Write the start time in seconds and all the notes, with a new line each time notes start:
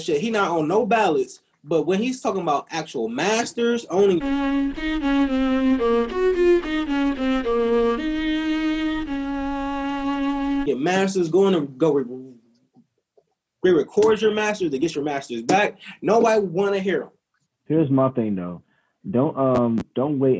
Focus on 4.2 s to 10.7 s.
4.20 C#4
4.77 D#4
5.01 C#4
5.27 C4
5.79 A#3
6.10 F#4
6.34 F4
6.63 D#4
6.87 C#4
7.17 C4
7.44 A#3
7.97 D#4
9.06 C#4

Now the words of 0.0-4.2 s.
shit, he not on no ballots. But when he's talking about actual masters, owning